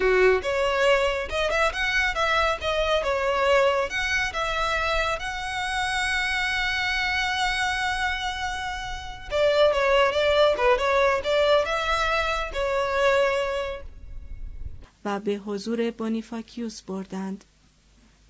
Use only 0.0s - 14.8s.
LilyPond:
\new Staff \with { instrumentName = "violin" } { \time 4/4 \tempo 4 = 139 fis'4 cis''2 dis''8 e''8 | fis''4 e''4 dis''4 cis''4~ | cis''4 fis''4 e''2 | fis''1~ |
fis''1~ | fis''4. d''4 cis''4 d''8~ | d''8 b'8 cis''4 d''4 e''4~ | e''4 cis''2. | }